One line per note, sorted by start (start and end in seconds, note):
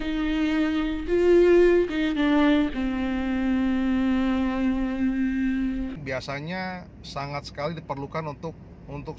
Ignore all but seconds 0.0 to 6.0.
0.00 1.06 D#4
1.07 1.88 F4
1.89 2.15 D#4
2.15 2.69 D4
2.73 5.96 C4